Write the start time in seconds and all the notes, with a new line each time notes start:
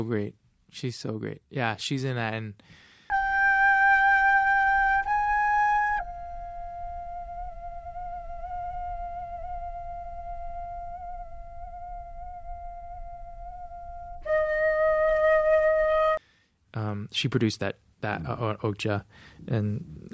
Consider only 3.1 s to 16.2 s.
3.10 G5
5.04 G#5
5.99 F5
14.25 D#5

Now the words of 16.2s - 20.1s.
um she produced that that uh, Okja and